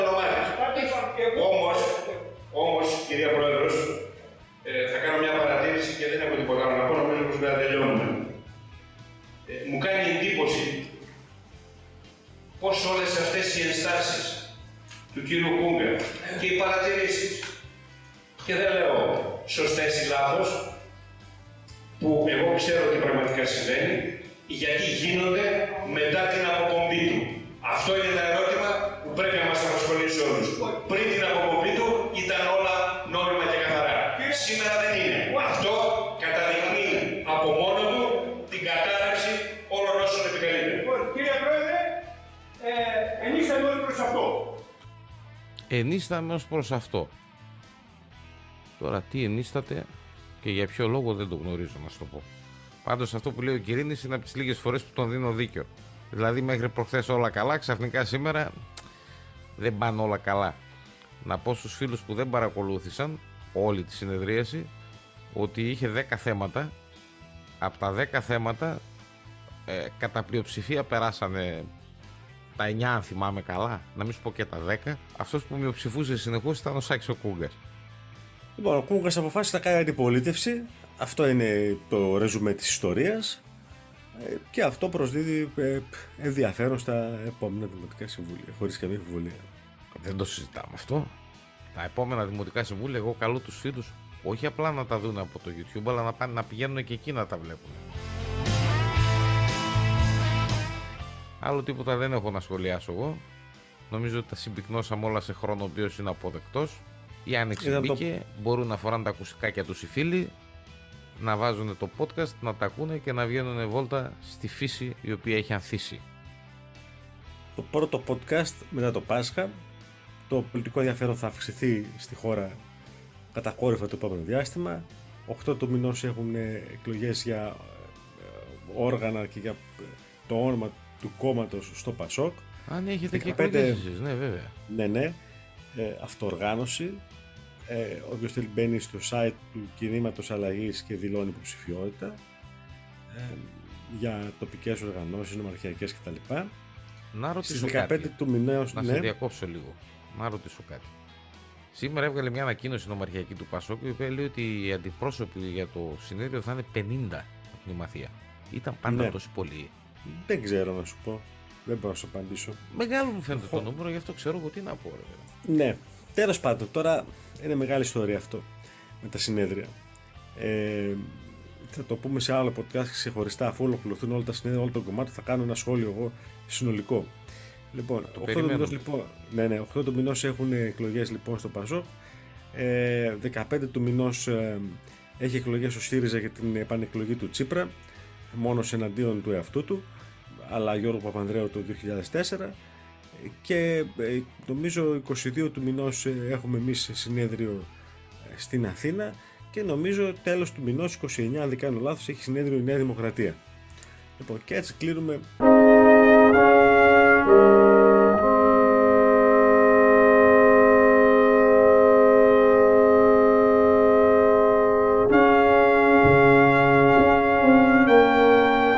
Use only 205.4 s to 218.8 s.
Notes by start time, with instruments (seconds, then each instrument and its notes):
205.40 tuba C4, trombone D#4, horn G#4, trumpet D#5
206.32 trombone C#4, tuba C#4, trumpet F5
207.24 tuba G3, horn A#4, trumpet D#5
208.13 tuba G#3, trombone C4, horn G#4
215.09 trombone C#4, tuba C#4, trumpet F5
216.03 tuba C#3
216.97 tuba C#4
217.42 tuba C4
217.87 tuba A#3, horn A#4, trumpet G5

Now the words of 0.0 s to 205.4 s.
όνομά τη. πάντως εγώ Όμως, όμως, κυρία Πρόεδρος, ε, θα κάνω μια παρατήρηση και δεν έχω τίποτα άλλο να πω, νομίζω πως πρέπει να τελειώνουμε. Ε, μου κάνει εντύπωση πως όλες αυτές οι ενστάσεις του κύριου Κούγκα και οι παρατηρήσεις και δεν λέω σωστές ή λάθος, που εγώ ξέρω ότι πραγματικά συμβαίνει, γιατί γίνονται μετά την αποπομπή του. Αυτό είναι ένα ερώτημα που πρέπει να μας απασχολήσει όλους. Πριν την αποπομπή Ενίσταμε ως προς αυτό. Τώρα τι ενίσταται και για ποιο λόγο δεν το γνωρίζω να σου το πω. Πάντως αυτό που λέει ο Κυρίνης είναι από τις λίγες φορές που τον δίνω δίκιο. Δηλαδή μέχρι προχθές όλα καλά, ξαφνικά σήμερα δεν πάνε όλα καλά. Να πω στους φίλους που δεν παρακολούθησαν όλη τη συνεδρίαση ότι είχε 10 θέματα. Από τα 10 θέματα ε, κατά πλειοψηφία περάσανε τα 9 αν θυμάμαι καλά, να μην σου πω και τα 10. Αυτός που μειοψηφούσε συνεχώς ήταν ο Σάκης ο Κούγκας. Λοιπόν, ο Κούγας αποφάσισε να κάνει αντιπολίτευση. Αυτό είναι το ρεζουμέ της ιστορίας. Ε, Και αυτό προσδίδει ε, ενδιαφέρον στα επόμενα δημοτικά συμβούλια, χωρίς καμία αμφιβολία. Δεν το συζητάμε αυτό. Τα επόμενα δημοτικά συμβούλια, εγώ καλώ τους φίλους όχι απλά να τα δουν από το YouTube, αλλά να, πάνε, να πηγαίνουν και εκεί να τα βλέπουν. Άλλο τίποτα δεν έχω να σχολιάσω εγώ. Νομίζω ότι τα συμπυκνώσαμε όλα σε χρόνο ο οποίος είναι αποδεκτός. Η άνοιξη Ήταν το- μπήκε, μπορούν να φοράνε τα ακουστικάκια τους οι φίλοι, να βάζουν το podcast, να τα ακούνε και να βγαίνουν βόλτα στη φύση η οποία έχει ανθίσει. Το πρώτο podcast μετά το Πάσχα. Το πολιτικό ενδιαφέρον θα αυξηθεί στη χώρα κατακόρυφα το επόμενο διάστημα. 8 του μηνός έχουν εκλογές για ε, όργανα και για ε, το όνομα του κόμματος στο Πασόκ. Αν έχετε και 15 εκλογές εσείς, ναι βέβαια. Ναι, ναι. Ε, αυτοοργάνωση. Ε, όποιος θέλει μπαίνει στο site του κινήματος αλλαγής και δηλώνει υποψηφιότητα ε, για τοπικές οργανώσεις, νομαρχιακές κτλ. Να Στις ρωτήσω 15 κάτι. του μηνέως, Να σε ναι, διακόψω λίγο. Να ρωτήσω κάτι. Σήμερα έβγαλε μια ανακοίνωση νομαρχιακή του Πασόκ η οποία λέει ότι οι αντιπρόσωποι για το συνέδριο θα είναι 50 από την Μαθία. Ήταν πάντα Ναι. τόσο πολλοί. Δεν ξέρω να σου πω. Δεν μπορώ να σου απαντήσω. Μεγάλο μου φαίνεται το Οχο. νούμερο, γι' αυτό ξέρω εγώ τι να πω. Ρε. παιδί. Ναι, τέλος πάντων, τώρα είναι μεγάλη ιστορία αυτό με τα συνέδρια. Ε, θα το πούμε σε άλλο podcast ξεχωριστά, αφού ολοκληρωθούν όλα τα συνέδρια, όλο το κομμάτι, θα κάνω ένα σχόλιο εγώ συνολικό. Λοιπόν, 8 του περιμένουμε. μηνός, λοιπόν, ναι, ναι, 8 του μηνός έχουν εκλογές λοιπόν στο Πασό. Ε, 15 του μηνός ε, έχει εκλογές ο ΣΥΡΙΖΑ για την επανεκλογή του Τσίπρα, μόνος εναντίον του εαυτού του, αλλά Γιώργο Παπανδρέου το 2004 και ε, νομίζω 22 του μηνός ε, έχουμε εμείς συνέδριο ε, στην Αθήνα. Και νομίζω τέλος του μηνός 29 αν δεν κάνω λάθος έχει συνέδριο η Νέα Δημοκρατία. Λοιπόν και έτσι κλείνουμε